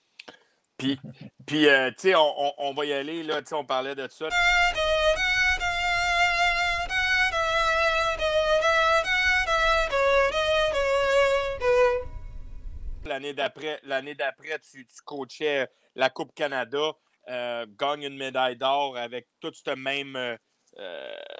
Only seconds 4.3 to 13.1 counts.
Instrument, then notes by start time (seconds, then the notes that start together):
violin
4.30 F5
4.74 D#5
5.16 F#5
5.59 F5
6.88 F#5
7.31 E5
8.18 D#5
8.61 E5
9.04 F#5
9.46 E5
9.90 C#5
10.31 D#5
10.72 C#5
11.60 B4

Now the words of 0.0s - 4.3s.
Puis, puis euh, tu sais, on, va y aller, là, on parlait de ça.